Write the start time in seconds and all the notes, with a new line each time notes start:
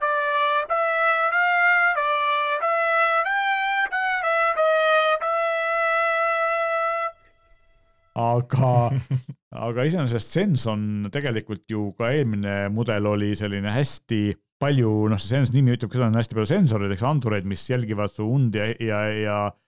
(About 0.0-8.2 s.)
0.00 D5
0.69 E5
1.31 F5
1.95 D5
2.61 E5
3.24 G5
3.90 F#5
4.23 E5
4.56 D#5
5.20 E5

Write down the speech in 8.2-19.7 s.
aga, aga iseenesest Sense on tegelikult ju ka eelmine mudel oli selline hästi palju, noh, see Sense nimi ütleb ka seda, on hästi palju sensoreid, eks andureid, mis jälgivad su und ja, ja, ja